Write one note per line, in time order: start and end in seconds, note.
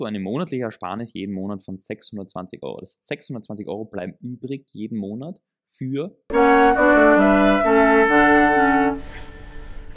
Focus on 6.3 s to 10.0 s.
6.30 6.76 A#3
6.30 6.74 C#4
6.30 6.73 C#5
6.30 6.76 F#5
6.73 6.94 B3
6.73 7.63 D4
6.73 7.17 F#4
6.73 7.19 D5
6.94 7.16 A3
7.16 7.60 G3
7.16 7.63 B4
7.16 8.06 E5
7.63 8.08 A3
7.63 8.06 C#4
7.63 8.96 A4
8.07 8.95 D3
8.07 8.52 D4
8.07 8.95 F#5
8.52 8.96 C#4